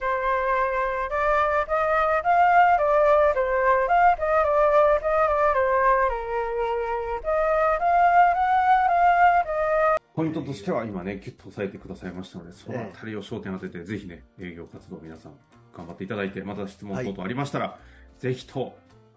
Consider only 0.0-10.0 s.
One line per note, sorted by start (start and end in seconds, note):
0.00 1.10 C5
1.10 1.65 D5
1.67 2.22 D#5
2.23 2.78 F5
2.78 3.33 D5
3.35 3.88 C5
3.88 4.15 F5
4.18 4.43 D#5
4.43 4.99 D5
5.01 5.28 D#5
5.28 5.54 D5
5.54 6.09 C5
6.09 7.20 A#4
7.23 7.79 D#5
7.79 8.34 F5
8.34 8.87 F#5
8.87 9.43 F5
9.44 9.97 D#5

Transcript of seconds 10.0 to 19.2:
ポイントとしては今ね、ギュッと押さえてくださいましたので、そのあたりを焦点当てて、ぜひね、営業活動皆さん頑張っていただいて、また質問等々ありましたら、ぜひと